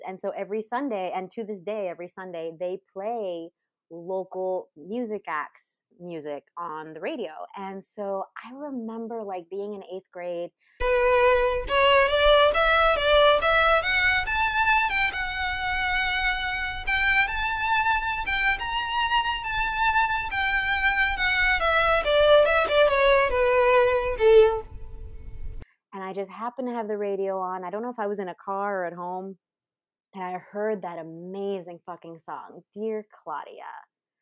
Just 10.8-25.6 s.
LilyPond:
\new Staff \with { instrumentName = "violin" } { \time 4/4 \tempo 4 = 139 b'2 cis''4 d''4 | e''4 d''4 e''4 fis''4 | a''4. g''8 fis''2~ | fis''2 g''4 a''4~ |
a''4~ a''16 g''8. ais''2 | a''2 g''2 | fis''4 e''4 d''4 e''8 d''8 | cis''4 b'2 a'4 | }